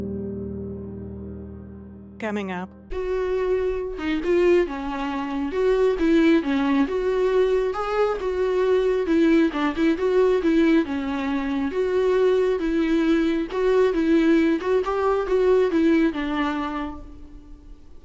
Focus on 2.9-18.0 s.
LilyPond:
\new Staff \with { instrumentName = "viola" } { \time 4/4 \tempo 4 = 136 fis'2~ fis'8 dis'8 f'4 | cis'2 fis'4 e'4 | cis'4 fis'2 gis'4 | fis'2 e'4 d'8 e'8 |
fis'4 e'4 cis'2 | fis'2 e'2 | fis'4 e'4. fis'8 g'4 | fis'4 e'4 d'2 | }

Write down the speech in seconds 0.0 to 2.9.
Coming up,